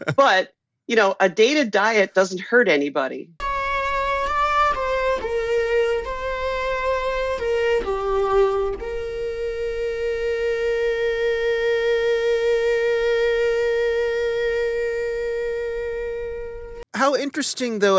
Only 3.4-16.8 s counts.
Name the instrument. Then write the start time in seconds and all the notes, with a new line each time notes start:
viola
3.40 C#5
4.27 D5
4.75 C5
5.21 A#4
6.05 C5
7.39 A#4
7.84 G4
8.80 A#4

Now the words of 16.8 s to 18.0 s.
How interesting, though.